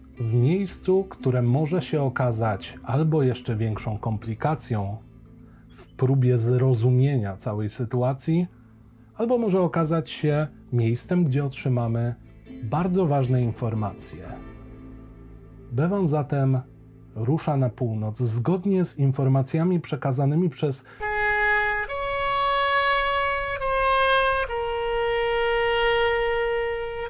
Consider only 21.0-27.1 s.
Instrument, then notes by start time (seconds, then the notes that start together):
oboe
21.00 G#4
21.88 C#5
23.59 C5
24.48 A#4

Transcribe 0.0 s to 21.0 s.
w miejscu, które może się okazać albo jeszcze większą komplikacją, w próbie zrozumienia całej sytuacji, albo może okazać się miejscem, gdzie otrzymamy bardzo ważne informacje. Bewan zatem rusza na północ zgodnie z informacjami przekazanymi przez